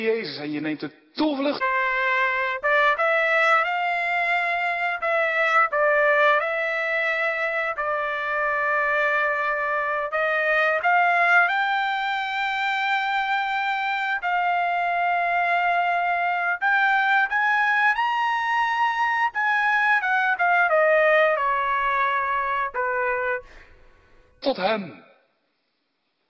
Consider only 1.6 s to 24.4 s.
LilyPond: \new Staff \with { instrumentName = "trumpet" } { \time 4/4 \tempo 4 = 88 c''4. d''8 e''4 f''4~ | f''4 e''4 d''4 e''4~ | e''4 d''2.~ | d''8 dis''4 f''4 g''4.~ |
g''2~ g''8 f''4.~ | f''2 g''4 gis''4 | ais''2 gis''4 fis''8 f''8 | dis''4 cis''2 b'4 | }